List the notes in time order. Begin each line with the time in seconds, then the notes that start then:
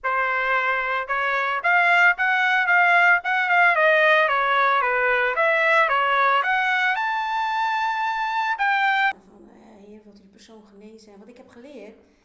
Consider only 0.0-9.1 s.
0.03 C5
1.07 C#5
1.63 F5
2.17 F#5
2.66 F5
3.24 F#5
3.49 F5
3.75 D#5
4.28 C#5
4.81 B4
5.35 E5
5.88 C#5
6.42 F#5
6.95 A5
8.58 G5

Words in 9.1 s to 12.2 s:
En van, eh heer, wilt u die persoon genezen? En wat ik heb geleerd,